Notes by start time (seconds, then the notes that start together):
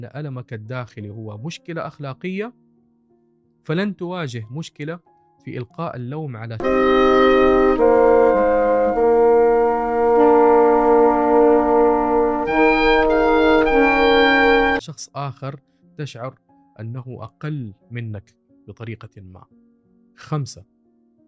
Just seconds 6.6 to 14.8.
6.60 C4 D#4 G4 D#5
7.77 A#3 C5 F5
8.33 G#3
8.94 A#3 A#4
10.12 D4
12.46 D#3 D#4 G5
13.06 G#4 F5
13.64 C#4 A#4 G5